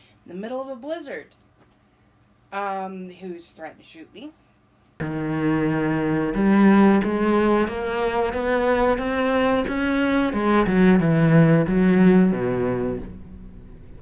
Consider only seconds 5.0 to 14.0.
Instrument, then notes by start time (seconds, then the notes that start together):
cello
5.00 D#3
6.34 G3
7.03 G#3
7.67 A#3
8.33 B3
8.98 C4
9.67 C#4
10.32 G#3
10.66 F#3
10.99 E3
11.67 F#3
12.32 B2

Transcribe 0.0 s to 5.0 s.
the middle of a blizzard. Um, who's threatened to shoot me.